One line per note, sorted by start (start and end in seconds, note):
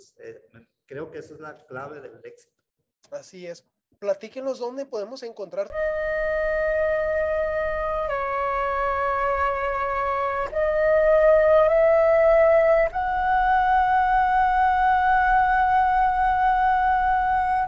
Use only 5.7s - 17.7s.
5.70 8.08 D#5
8.08 10.48 C#5
10.51 11.68 D#5
11.68 12.88 E5
12.91 17.67 F#5